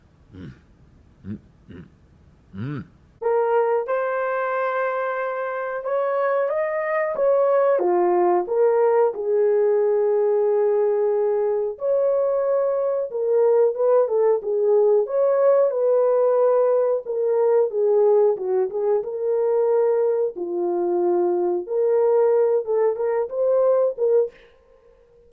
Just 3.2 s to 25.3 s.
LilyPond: \new Staff \with { instrumentName = "horn" } { \time 4/4 \tempo 4 = 91 ais'4 c''2. | cis''4 dis''4 cis''4 f'4 | ais'4 gis'2.~ | gis'4 cis''2 ais'4 |
b'8 a'8 gis'4 cis''4 b'4~ | b'4 ais'4 gis'4 fis'8 gis'8 | ais'2 f'2 | ais'4. a'8 ais'8 c''4 ais'8 | }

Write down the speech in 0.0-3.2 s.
うん。うん。うん。うん。